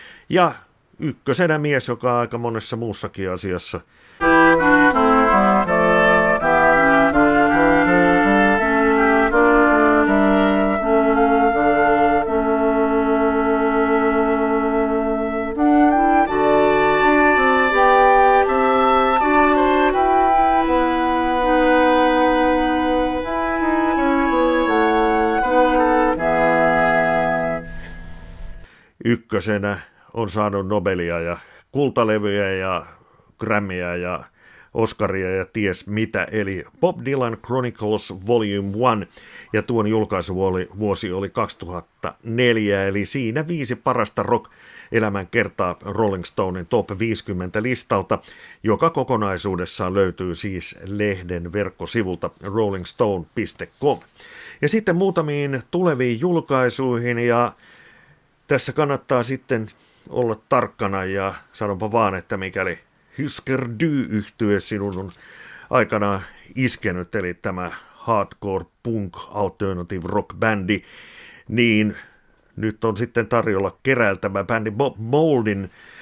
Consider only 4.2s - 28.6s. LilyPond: <<
  \new Staff \with { instrumentName = "flute" } { \time 4/4 \tempo 4 = 82 b'4 c''4 d''4 e''4 | f''2 e''4 d''4 | e''4. f''4. e''4~ | e''2.~ e''8 fis''8 |
g''8 a''2 g''4 a''8~ | a''4. g''4 fis''4.~ | fis''2 gis''2 | fis''2 e''2 | }
  \new Staff \with { instrumentName = "oboe" } { \time 4/4 g'8 fis'8 e'4 a'4 g'4 | f'8 g'8 a'4. g'8 f'4 | ais'4 a'2.~ | a'1~ |
a'8 d''2. e''8~ | e''8 d''8 c''8 b'2~ b'8~ | b'2. cis''4~ | cis''4 b'8 a'8 gis'2 | }
  \new Staff \with { instrumentName = "clarinet" } { \time 4/4 e'8 d'8 c'8 b8 a4 b8 cis'8 | d'2 cis'4 d'4~ | d'4 cis'4 d'4 cis'4~ | cis'2.~ cis'8 d'8 |
e'8 fis'2 g'4.~ | g'8 fis'4. e'4. dis'8~ | dis'2 e'2~ | e'4 dis'4 b2 | }
  \new Staff \with { instrumentName = "bassoon" } { \time 4/4 e4 a8 g8 f4 e4 | d8 e8 f8 g8 a4 ais8 a8 | g4 a4 d4 a4~ | a2.~ a8 d'8~ |
d'8 d4 d'8 c'8 b4 c'8~ | c'8 d'4 e'4 b4.~ | b2 e'8 dis'8 cis'8 b8 | a4 b4 e2 | }
>>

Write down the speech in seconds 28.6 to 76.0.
ykkösenä on saanut Nobelia ja kultalevyjä ja Grammyä ja Oscaria ja ties mitä, eli Bob Dylan Chronicles Volume 1, ja tuon julkaisuvuosi oli 2004, eli siinä viisi parasta rock elämän kertaa Rolling Stonein Top 50 listalta, joka kokonaisuudessaan löytyy siis lehden verkkosivulta rollingstone.com. Ja sitten muutamiin tuleviin julkaisuihin ja tässä kannattaa sitten olla tarkkana ja sanonpa vaan, että mikäli Hysker dy yhtye sinun on aikanaan iskenyt, eli tämä hardcore punk alternative rock bändi, niin nyt on sitten tarjolla keräiltävä bändi Bob Moldin